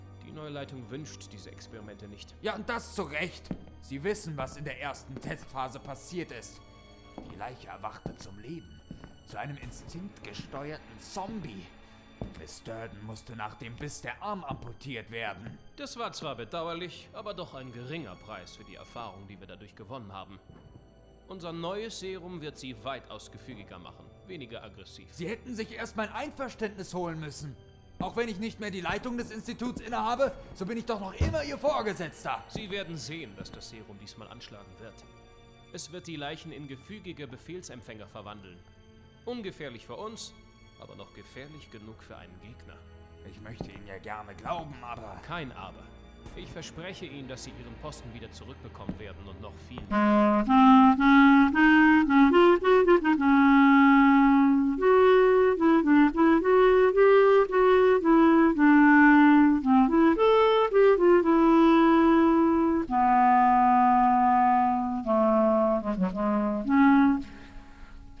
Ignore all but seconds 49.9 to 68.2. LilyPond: \new Staff \with { instrumentName = "clarinet" } { \time 4/4 \tempo 4 = 111 gis4 c'4 cis'4 dis'4 | cis'8 f'8 fis'8 f'16 dis'16 cis'2~ | cis'4 fis'4. e'8 d'8 e'8 | fis'4 g'4 fis'4 e'4 |
d'2 c'8 e'8 a'4 | g'8 f'8 e'2. | b1 | a4. gis16 fis16 gis4 cis'4 | }